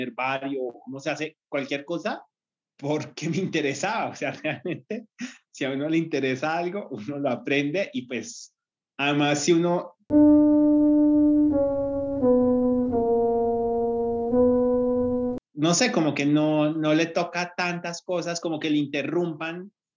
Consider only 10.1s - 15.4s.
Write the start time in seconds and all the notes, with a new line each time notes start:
10.10 D4
11.50 C#4
12.20 B3
12.92 A#3
14.31 B3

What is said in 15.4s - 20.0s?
no sé, como que no, no le toca tantas cosas, como que le interrumpan